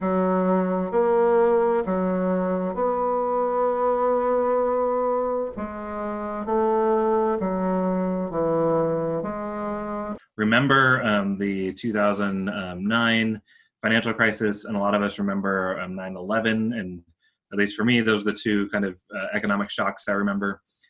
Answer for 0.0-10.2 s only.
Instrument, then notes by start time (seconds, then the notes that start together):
bassoon
0.00 F#3
0.91 A#3
1.85 F#3
2.74 B3
5.56 G#3
6.45 A3
7.39 F#3
8.30 E3
9.22 G#3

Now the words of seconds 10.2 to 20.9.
remember um, the 2009 financial crisis and a lot of us remember um, 9-11 and at least for me those are the two kind of uh, economic shocks i remember.